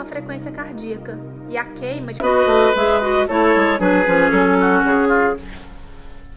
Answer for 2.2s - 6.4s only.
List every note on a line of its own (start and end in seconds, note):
2.20 2.45 B3
2.20 2.73 F#4
2.20 3.26 B4
2.20 2.75 D#5
2.45 2.71 A3
2.75 3.27 G#3
2.75 3.01 G#4
2.75 3.00 E5
3.00 3.27 F#4
3.00 3.26 D#5
3.27 3.55 A3
3.27 3.77 E4
3.27 3.79 A4
3.27 3.80 C#5
3.56 3.79 G#3
3.77 4.05 F#3
3.77 4.04 D4
3.77 4.57 G#4
3.77 4.29 B4
4.06 4.31 F3
4.06 5.36 C#4
4.29 4.83 F#3
4.29 4.81 A4
4.60 5.08 F#4
4.84 5.36 C#3
4.84 5.37 G#4
5.08 5.34 F4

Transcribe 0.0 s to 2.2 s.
frequência cardíaca e a queima de